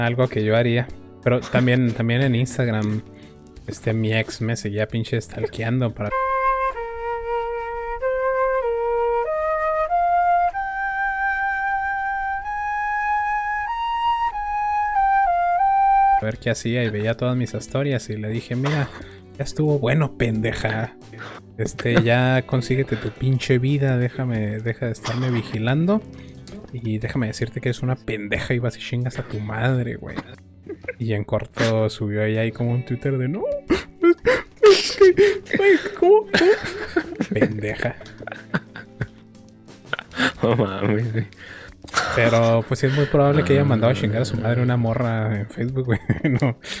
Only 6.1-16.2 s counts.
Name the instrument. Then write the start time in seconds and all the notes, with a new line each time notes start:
flute
6.10 C5
6.74 A#4
8.00 C5
8.61 A#4
9.24 D#5
9.88 F5
10.52 G5
12.42 G#5
13.66 A#5
14.32 G#5
14.95 G5
15.26 F5
15.57 G5